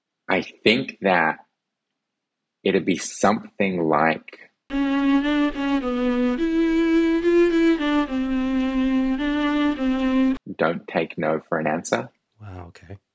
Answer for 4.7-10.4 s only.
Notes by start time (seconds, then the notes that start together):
4.70 C#4
5.22 D4
5.55 C#4
5.81 B3
6.38 E4
7.22 F4
7.50 E4
7.78 D4
8.07 C4
9.18 D4
9.76 C4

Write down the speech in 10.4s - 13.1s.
don't take no for an answer. Wow, okay.